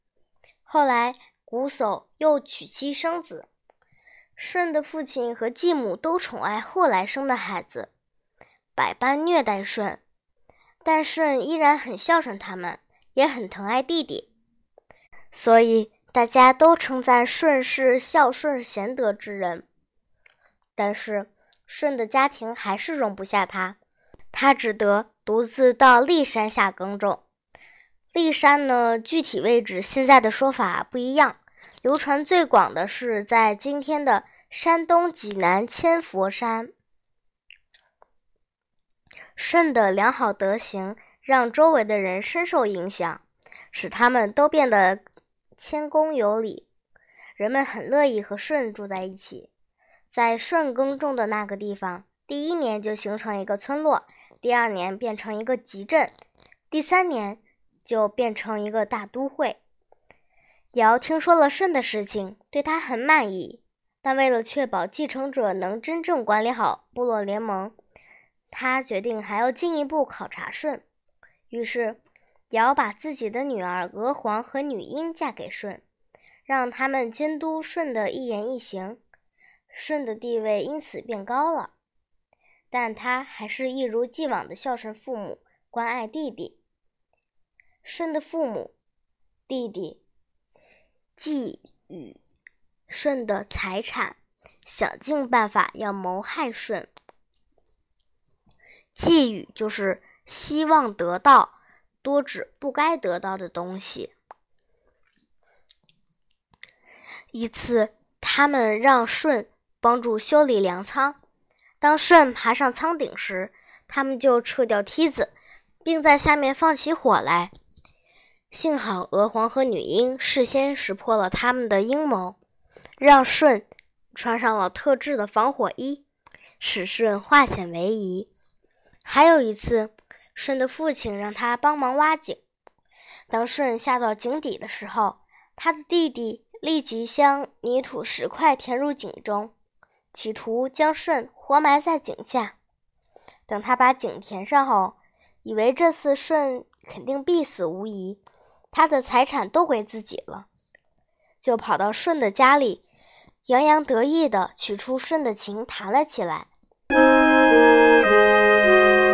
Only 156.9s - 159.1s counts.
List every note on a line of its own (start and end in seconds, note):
156.90 157.48 C4
156.90 158.03 D#4
156.90 159.14 C5
156.90 158.02 G#5
157.48 158.04 A#3
158.02 159.14 G#3
158.02 158.61 G#4
158.02 159.14 D#5
158.61 159.14 F#4